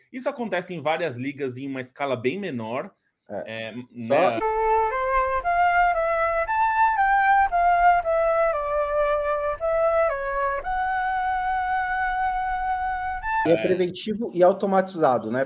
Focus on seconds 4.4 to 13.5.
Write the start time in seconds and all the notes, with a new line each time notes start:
4.40 A4
4.90 C5
5.43 F5
5.94 E5
6.46 A5
6.96 G5
7.50 F5
8.03 E5
8.52 D5
9.60 E5
10.09 C#5
10.63 F#5
13.22 A5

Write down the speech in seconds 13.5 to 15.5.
E é preventivo e automatizado, né?